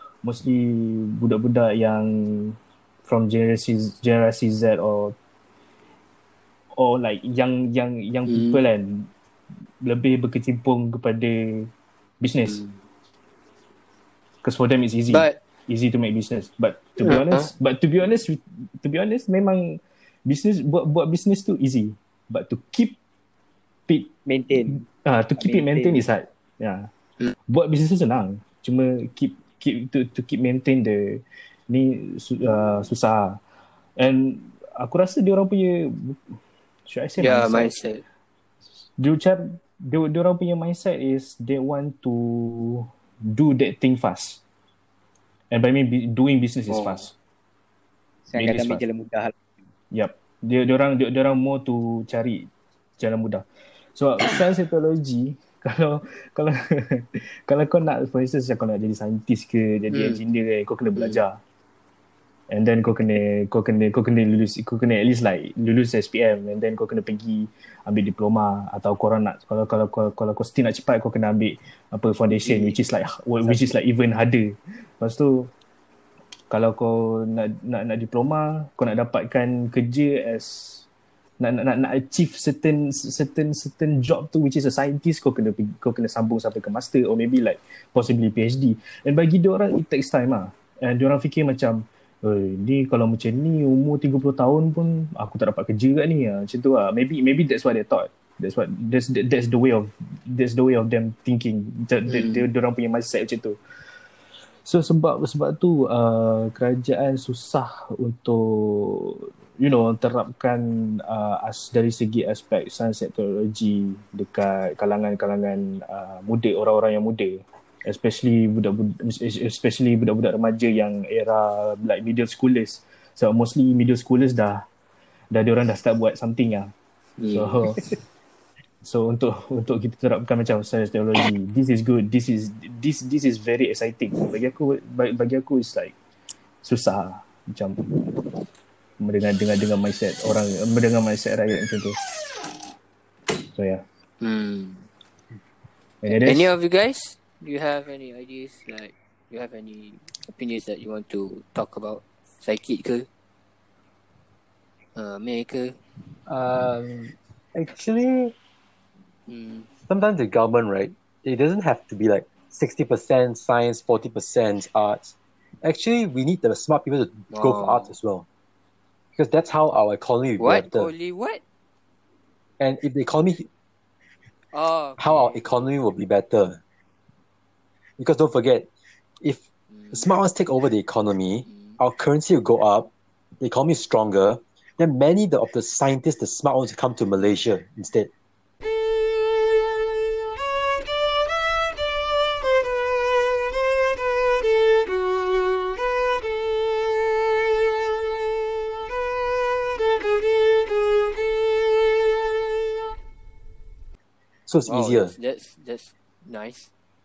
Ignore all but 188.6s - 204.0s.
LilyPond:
\new Staff \with { instrumentName = "violin" } { \time 4/4 \tempo 4 = 134 a'1 | cis''4 d''4 e''4 d''4~ | d''8 c''8 b'2 c''4 | b'4 a'4 fis'2 |
b'4 a'2.~ | a'2. b'4~ | b'4 a'8 gis'8 a'4 gis'4 | a'1 | }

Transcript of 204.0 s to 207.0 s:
So it's Wow, easier. That's, that's that's nice.